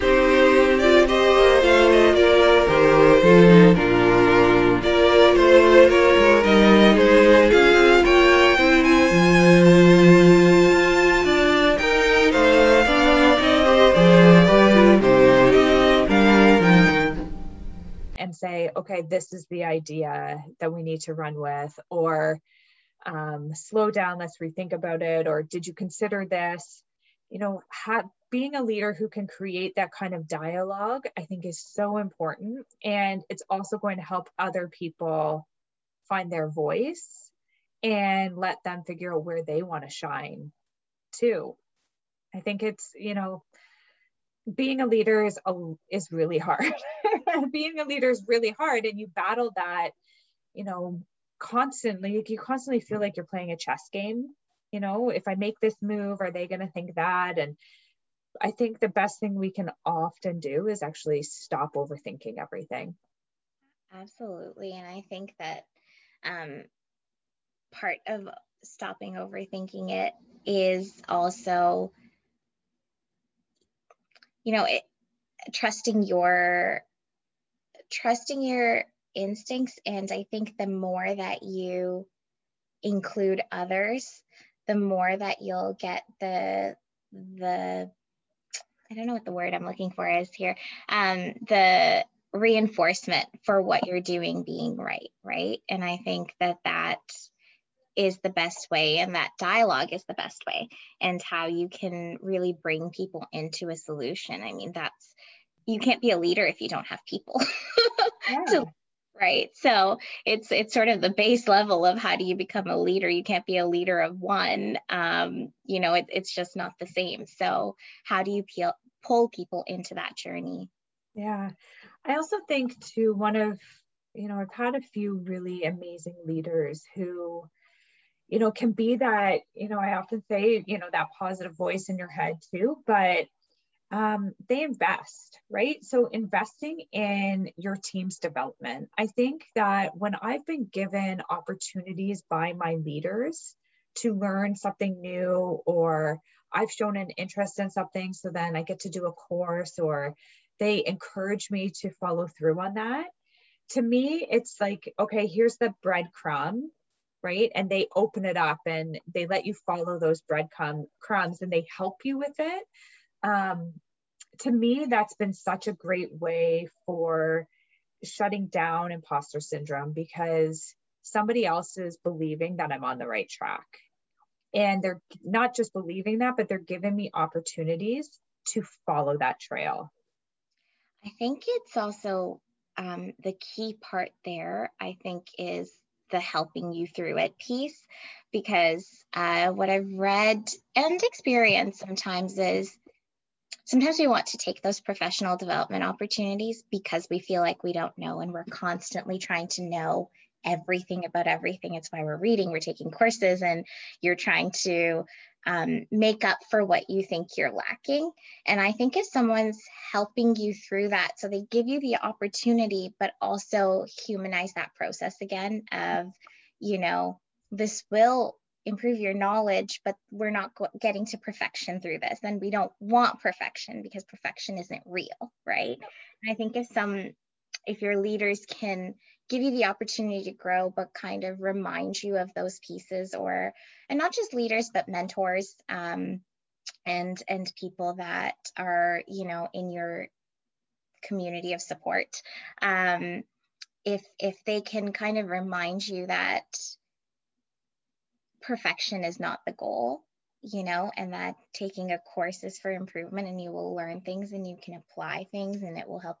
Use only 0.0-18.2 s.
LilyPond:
<<
  \new Staff \with { instrumentName = "violin" } { \time 4/4 \tempo 4 = 112 c''4. d''8 dis''4 f''8 dis''8 | d''4 c''2 ais'4~ | ais'4 d''4 c''4 cis''4 | dis''4 c''4 f''4 g''4~ |
g''8 gis''4. a''2~ | a''2 g''4 f''4~ | f''4 dis''4 d''2 | c''4 dis''4 f''4 g''4 | }
  \new Staff \with { instrumentName = "violin" } { \time 4/4 g'2 c''2 | ais'2 a'4 f'4~ | f'4 ais'4 c''4 ais'4~ | ais'4 gis'2 cis''4 |
c''1~ | c''4 d''4 ais'4 c''4 | d''4. c''4. b'4 | g'2 ais'2 | }
  \new Staff \with { instrumentName = "viola" } { \time 4/4 dis'4. f'8 g'4 f'4~ | f'4 g'4 f'8 dis'8 d'4~ | d'4 f'2. | dis'2 f'2 |
e'4 f'2.~ | f'2 dis'2 | d'4 dis'8 g'8 gis'4 g'8 f'8 | dis'2 d'4 dis'4 | }
  \new Staff \with { instrumentName = "cello" } { \time 4/4 c'2~ c'8 ais8 a4 | ais4 dis4 f4 ais,4~ | ais,4 ais4 a4 ais8 gis8 | g4 gis4 cis'8 c'8 ais4 |
c'4 f2. | f'4 d'4 dis'4 a4 | b4 c'4 f4 g4 | c4 c'4 g4 f8 dis8 | }
>>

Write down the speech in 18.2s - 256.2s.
and say okay this is the idea that we need to run with or um, slow down let's rethink about it or did you consider this? You know ha- being a leader who can create that kind of dialogue i think is so important and it's also going to help other people find their voice and let them figure out where they want to shine too i think it's you know being a leader is a, is really hard. being a leader is really hard, and you battle that, you know, constantly. You constantly feel like you're playing a chess game. You know, if I make this move, are they going to think that? And I think the best thing we can often do is actually stop overthinking everything. Absolutely, and I think that um, part of stopping overthinking it is also you know it, trusting your trusting your instincts and i think the more that you include others the more that you'll get the the i don't know what the word i'm looking for is here um the reinforcement for what you're doing being right right? And i think that that is the best way and that dialogue is the best way and how you can really bring people into a solution. I mean that's you can't be a leader if you don't have people. Yeah. so, right. So it's it's sort of the base level of how do you become a leader? You can't be a leader of one. Um, you know it, it's just not the same. So how do you peel, pull people into that journey? Yeah. I also think too one of you know i've had a few really amazing leaders who you know, can be that, you know, I often say, you know, that positive voice in your head too, but um, they invest, right? So investing in your team's development. I think that when I've been given opportunities by my leaders to learn something new, or I've shown an interest in something, so then I get to do a course, or they encourage me to follow through on that. To me, it's like, okay, here's the breadcrumb right? And they open it up and they let you follow those breadcrumbs and they help you with it. Um, to me, that's been such a great way for shutting down imposter syndrome because somebody else is believing that I'm on the right track. And they're not just believing that, but they're giving me opportunities to follow that trail. I think it's also um, the key part there, I think, is the helping you through it piece because uh, what I've read and experienced sometimes is sometimes we want to take those professional development opportunities because we feel like we don't know and we're constantly trying to know everything about everything. It's why we're reading, we're taking courses, and you're trying to um, make up for what you think you're lacking. And I think if someone's helping you through that, so they give you the opportunity, but also humanize that process again of, you know, this will improve your knowledge, but we're not getting to perfection through this. And we don't want perfection because perfection isn't real, right? And I think if some, if your leaders can give you the opportunity to grow, but kind of remind you of those pieces, or and not just leaders, but mentors um, and and people that are you know in your community of support. Um, if if they can kind of remind you that perfection is not the goal you know and that taking a course is for improvement and you will learn things and you can apply things and it will help